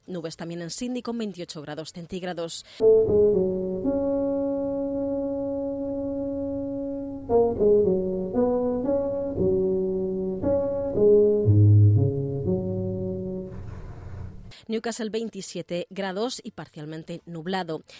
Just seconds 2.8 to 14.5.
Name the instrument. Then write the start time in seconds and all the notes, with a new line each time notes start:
tuba
2.80 A3
3.08 G#3
3.32 F#3
3.83 C#4
7.29 A#3
7.59 G#3
7.83 F#3
8.33 B3
8.84 C#4
9.38 F#3
10.42 C#4
10.95 G#3
11.44 G#2
11.96 C#3
12.45 F#3